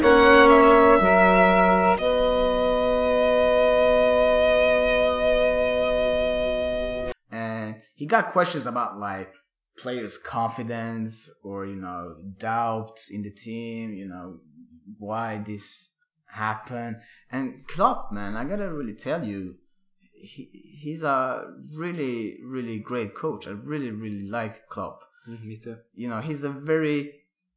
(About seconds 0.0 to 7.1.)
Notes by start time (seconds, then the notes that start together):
0.00 A#3 C#4 C#5 F#5
0.49 E5
0.98 F#3 F#4 A#4
1.97 B3 B4 D#5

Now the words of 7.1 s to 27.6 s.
And he got questions about like players' confidence or you know doubts in the team. You know why this happened. And Klopp, man, I gotta really tell you, he, he's a really really great coach. I really really like Klopp. Mm, me too. You know, he's a very